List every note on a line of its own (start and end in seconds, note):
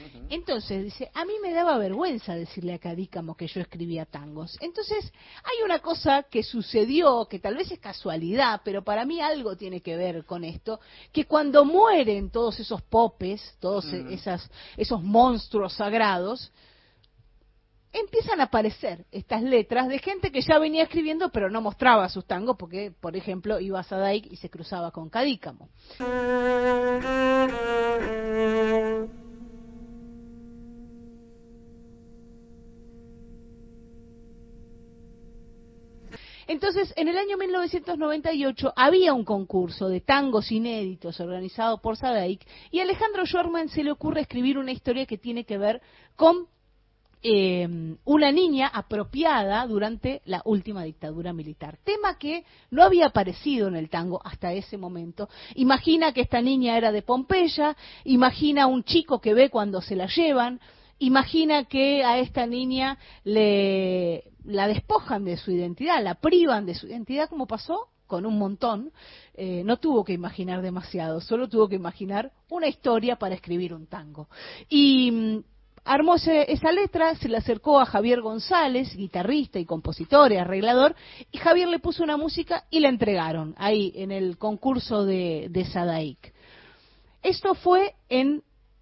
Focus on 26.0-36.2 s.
26.00 27.02 B3
27.03 27.49 C4
27.49 28.00 A#3
28.05 29.03 A3
29.03 36.15 A#3